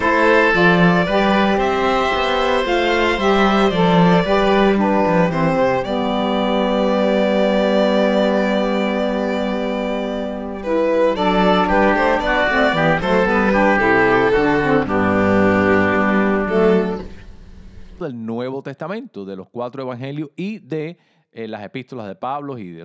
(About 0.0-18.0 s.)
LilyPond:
<<
  \new Staff \with { instrumentName = "violin" } { \time 4/4 \tempo 4 = 113 c''4 d''2 e''4~ | e''4 f''4 e''4 d''4~ | d''4 b'4 c''4 d''4~ | d''1~ |
d''1 | b'4 d''4 b'8 c''8 d''4~ | d''8 c''8 b'4 a'2 | g'2. a'4 | }
  \new Staff \with { instrumentName = "oboe" } { \time 4/4 a'2 b'4 c''4~ | c''1 | b'4 g'2.~ | g'1~ |
g'1~ | g'4 a'4 g'4 fis'4 | g'8 a'4 g'4. fis'4 | d'1 | }
  \new Staff \with { instrumentName = "saxophone" } { \time 4/4 e'4 f'4 g'2~ | g'4 f'4 g'4 a'4 | g'4 d'4 c'4 b4~ | b1~ |
b1 | e'4 d'2~ d'8 c'8 | b8 a8 b8 d'8 e'4 d'8 c'8 | b2. a4 | }
  \new Staff \with { instrumentName = "cello" } { \time 4/4 a4 f4 g4 c'4 | b4 a4 g4 f4 | g4. f8 e8 c8 g4~ | g1~ |
g1~ | g4 fis4 g8 a8 b8 a8 | e8 fis8 g4 c4 d4 | g,2 g4 fis4 | }
>>